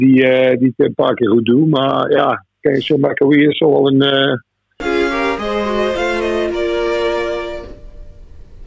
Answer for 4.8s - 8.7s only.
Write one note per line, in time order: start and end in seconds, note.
4.80 5.37 C#4
4.80 5.10 F4
4.80 5.11 G#4
4.80 5.37 F5
5.10 5.37 G4
5.10 5.40 A#4
5.37 5.94 G#3
5.37 5.65 G#4
5.37 6.50 C5
5.37 5.95 D#5
5.65 5.93 F#4
5.94 6.50 A3
5.94 7.64 F4
5.94 6.20 F5
6.20 6.49 D#5
6.50 7.63 A#3
6.50 7.63 A#4
6.50 7.67 D5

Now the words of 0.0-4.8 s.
die, die het een paar keer goed doet. Maar ja, kijk, zo'n McAwee is toch wel een,